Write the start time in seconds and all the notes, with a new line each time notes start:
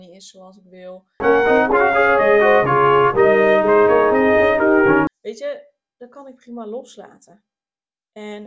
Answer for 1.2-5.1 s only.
1.20 A#3 C#4 A#4 F#5
1.45 C4 D#4
1.67 C#4 F4 G#4
1.73 F5
1.80 F#4
1.92 G#4 C#5
2.18 G#3 D#5
2.40 F#4 C5
2.62 C#3 F4 G#4 C#5
3.13 G3 D#4 A#4 D#5
3.62 G#3 G#4 C5
3.87 A#3 C#5
4.10 C4 D#5
4.39 C#4
4.57 D#4 G4 A#4
4.85 D#3 C#4